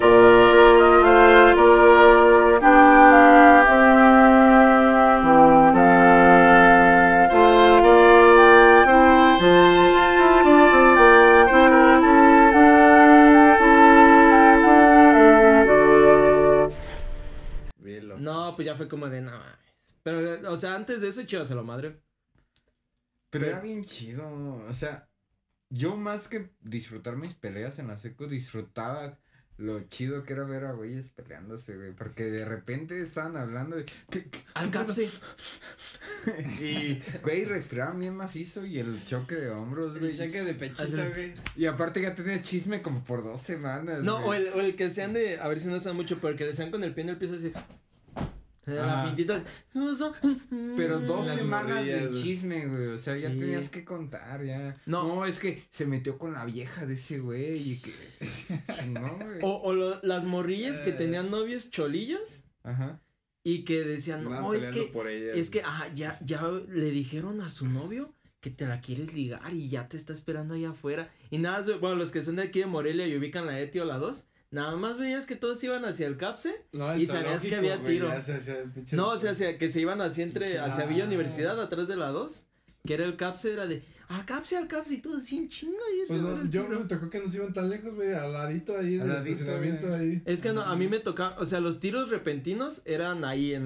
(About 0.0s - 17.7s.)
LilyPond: <<
  \new Staff \with { instrumentName = "flute" } { \time 4/4 \tempo 4 = 115 d''4. dis''8 f''4 d''4~ | d''4 g''4 f''4 e''4~ | e''2 g''4 f''4~ | f''1 |
g''2 a''2~ | a''4 g''2 a''4 | fis''4. g''8 a''4. g''8 | fis''4 e''4 d''2 | }
  \new Staff \with { instrumentName = "oboe" } { \time 4/4 ais'2 c''4 ais'4~ | ais'4 g'2.~ | g'2. a'4~ | a'2 c''4 d''4~ |
d''4 c''2. | d''2 c''8 ais'8 a'4~ | a'1~ | a'1 | }
  \new Staff \with { instrumentName = "clarinet" } { \time 4/4 f'1~ | f'4 d'2 c'4~ | c'1~ | c'2 f'2~ |
f'4 e'4 f'2~ | f'2 e'2 | d'2 e'2~ | e'8 d'4 cis'8 fis'2 | }
  \new Staff \with { instrumentName = "bassoon" } { \time 4/4 ais,4 ais4 a4 ais4~ | ais4 b2 c'4~ | c'2 e4 f4~ | f2 a4 ais4~ |
ais4 c'4 f4 f'8 e'8 | d'8 c'8 ais4 c'4 cis'4 | d'2 cis'2 | d'4 a4 d2 | }
>>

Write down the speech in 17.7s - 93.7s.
Bien loco. No, pues ya fue como de nada mames. Pero, o sea, antes de eso Chiva se lo madre. Pero Pero- era bien chido, o sea, yo más que disfrutar mis peleas en la seco, disfrutaba lo chido que era ver a güeyes peleándose, güey, porque de repente estaban hablando de... ¿qué- qué- Al capse. y, güey, respiraban bien macizo y el choque de hombros, güey. Ya que de pechito, güey. Y aparte ya tenías chisme como por dos semanas, No, o el, o el que sean de, a ver si no saben mucho, pero que le sean con el pie en el piso así. Pero dos Las semanas de morrillas, chisme, güey. O sea, ya tenías que contar, ya. No. No. es que se metió con la vieja de ese güey y que. no, güey. O, o lo- las morrillas que Eh. tenían novios cholillos Ajá. y que decían, no, es que, por ella, es que, ajá, ya, ya le dijeron a su novio que te la quieres ligar y ya te está esperando allá afuera. Y nada, más, bueno, los que son de aquí de Morelia y ubican la ETI o la 2, nada más veías que todos iban hacia el CAPSE. No, y sabías que había tiro. No, o sea, hacia, que se iban hacia entre, hacia Villa. Universidad, atrás de la 2, que era el CAPSE, era de, al CAPSE, al CAPSE, y todo así en chinga irse Pues a no, yo tiro. me tocó que no se iban tan lejos, güey, al ladito ahí, Al ladito, estacionamiento ahí. Es que no, a mí me tocaba, o sea, los tiros repentinos eran ahí en